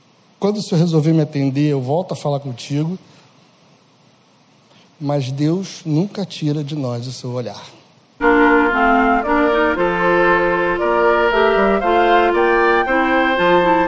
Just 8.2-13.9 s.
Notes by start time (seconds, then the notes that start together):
8.20 A#3 D4 F4 A#4
8.71 A3 C4 F5
9.22 A#3 D4 A#4 D5
9.51 D#4
9.75 F3 F4 A4 C5
10.78 A#3 A#4 D5
11.30 A3 G4 E5
11.55 G3
11.79 A3 F4 C5 F5
12.33 A#3 D5 G5
12.85 C4 E4 C5
13.35 F3 F4 A5
13.61 E4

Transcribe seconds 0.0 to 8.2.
Quando o senhor resolver me atender, eu volto a falar contigo. Mas Deus nunca tira de nós o seu olhar.